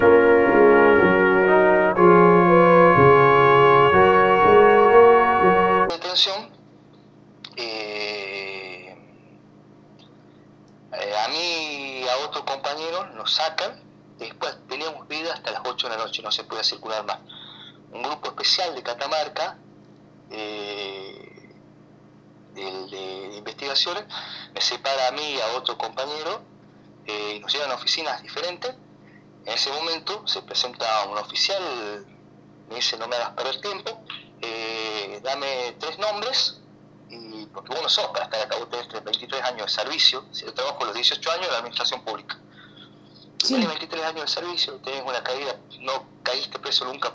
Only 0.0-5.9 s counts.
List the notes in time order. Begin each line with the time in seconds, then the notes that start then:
0.00 A#3 C#4 F4 A#4
0.51 G#3
0.96 F#3 F#4
1.46 D#4
1.95 F3 F4 G#4 C#5
2.47 B4
2.94 C#3 G#4
3.92 F#3 F#4 A#4
4.44 G#3
4.91 A#3
5.41 F#3